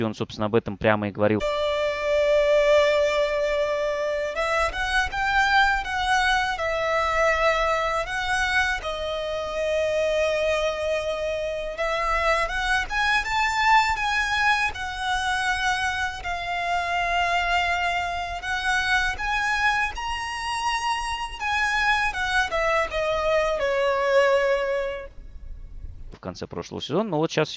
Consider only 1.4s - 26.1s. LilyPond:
\new Staff \with { instrumentName = "violin" } { \time 4/4 \tempo 4 = 81 d''1 | e''8 fis''8 g''4 fis''4 e''4~ | e''4 fis''4 dis''2~ | dis''2 e''4 fis''8 gis''8 |
a''4 gis''4 fis''2 | f''2. fis''4 | gis''4 ais''2 gis''4 | fis''8 e''8 dis''4 cis''2 | }